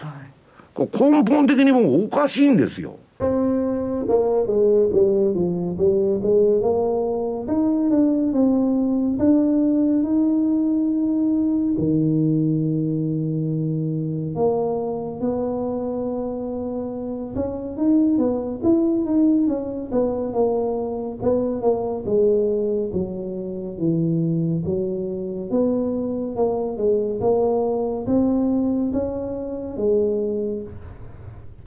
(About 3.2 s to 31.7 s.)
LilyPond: \new Staff \with { instrumentName = "tuba" } { \time 4/4 \tempo 4 = 70 c'4 ais8 gis8 g8 f8 g8 gis8 | ais4 dis'8 d'8 c'4 d'4 | dis'2 dis2~ | dis4 ais4 b2~ |
b8 cis'8 dis'8 b8 e'8 dis'8 cis'8 b8 | ais4 b8 ais8 gis4 fis4 | e4 fis4 b4 ais8 gis8 | ais4 c'4 cis'4 gis4 | }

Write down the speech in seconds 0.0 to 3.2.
はい、根本的にもうおかしいんですよ。